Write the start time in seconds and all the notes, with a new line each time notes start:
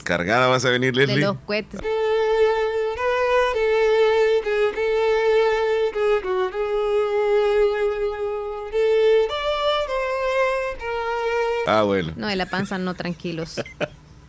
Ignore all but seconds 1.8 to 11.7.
1.83 A4
2.96 B4
3.54 A4
4.43 G#4
4.75 A4
5.93 G#4
6.23 F#4
6.51 G#4
8.71 A4
9.29 D5
9.87 C5
10.79 A#4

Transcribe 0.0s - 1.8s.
¿Cargada vas a venir, Leslie? De los cohetes.